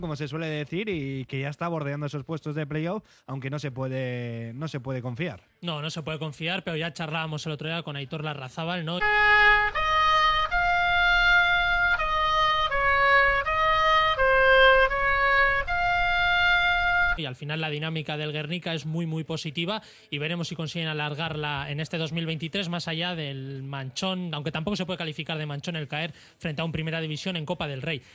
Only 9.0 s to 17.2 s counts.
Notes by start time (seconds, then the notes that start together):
9.00 G#4
9.74 D#5
10.50 F5
11.98 D#5
12.70 C#5
13.44 D#5
14.17 C5
14.89 C#5
15.67 F5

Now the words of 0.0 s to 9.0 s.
Como se suele decir, y que ya está bordeando esos puestos de playoff, aunque no se puede, no se puede confiar. No, no se puede confiar, pero ya charlábamos el otro día con Aitor Larrazábal, ¿no?